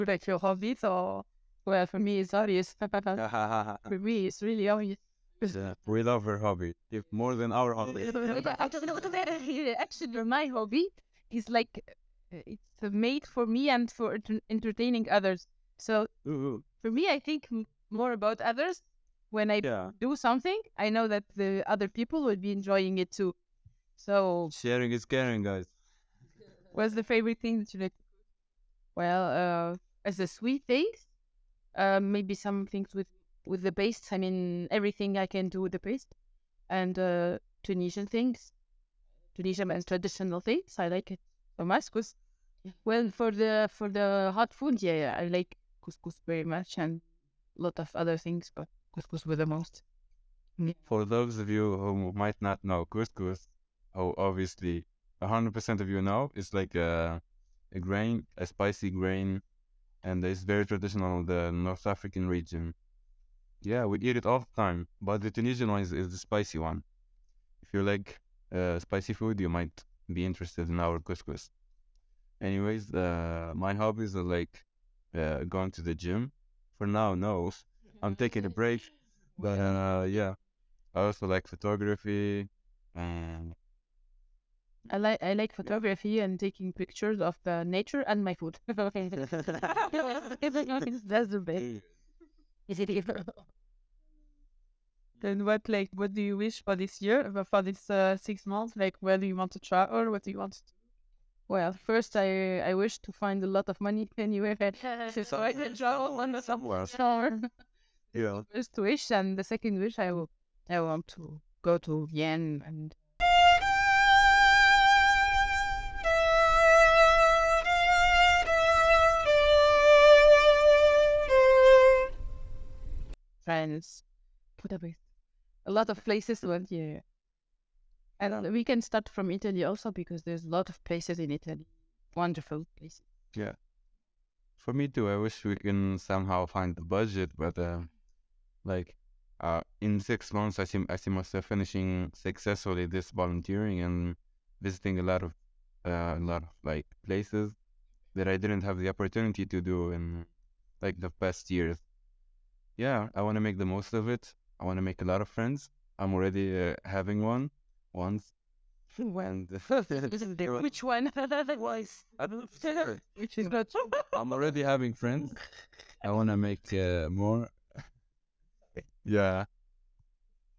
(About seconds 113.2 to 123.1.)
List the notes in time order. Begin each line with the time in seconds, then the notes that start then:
113.20 F5
113.61 G5
116.03 E5
117.64 F5
118.46 E5
119.25 D5
121.28 C5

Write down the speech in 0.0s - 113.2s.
Like your hobbies or? Well, for me, it's obvious. for me, it's really obvious. Yeah, we love our hobby, if more than our hobby. Actually, my hobby is like it's made for me and for entertaining others. So Ooh, for me, I think more about others. When I yeah, do something, I know that the other people will be enjoying it too. So, sharing is caring, guys. What's the favorite thing that you like? well, uh, as a sweet things, uh, maybe some things with with the paste. I mean, everything I can do with the paste, and uh, Tunisian things, Tunisian and traditional things. I like it so much. Cause, well, for the for the hot food, yeah, yeah, I like couscous very much, and lot of other things, but couscous with the most. For those of you who might not know couscous, oh, obviously, 100% of you know, it's like a, a grain, a spicy grain, and it's very traditional in the North African region. Yeah, we eat it all the time, but the Tunisian one is, is the spicy one. If you like uh, spicy food, you might be interested in our couscous. Anyways, uh, my hobbies are like uh, going to the gym. For now, no. I'm taking a break, but uh, yeah, I also like photography and I like I like photography and taking pictures of the nature and my food. That's the best. Is it? even? Then what like what do you wish for this year? uh, For this uh, six months? Like where do you want to travel? What do you want to do? Well, first I I wish to find a lot of money anywhere so I can travel on the somewhere. summer. Yeah. First wish and the second wish I will I want to go to Vienna and